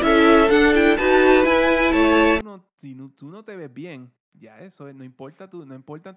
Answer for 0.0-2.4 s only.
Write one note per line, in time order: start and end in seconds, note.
0.00 0.49 C#4
0.00 0.48 E4
0.00 0.97 A4
0.00 0.50 E5
0.49 0.73 D4
0.49 0.98 D4
0.49 0.73 F#5
0.74 0.98 E4
0.74 0.97 G5
0.97 1.45 D#4
0.97 1.43 F#4
0.97 1.92 B4
0.97 1.44 A5
1.43 2.39 E4
1.43 1.92 E4
1.43 1.92 G#5
1.92 2.41 A3
1.92 2.40 C#5
1.92 2.39 A5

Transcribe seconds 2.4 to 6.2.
no, si tú no te ves bien, ya eso, no importa tu, no importan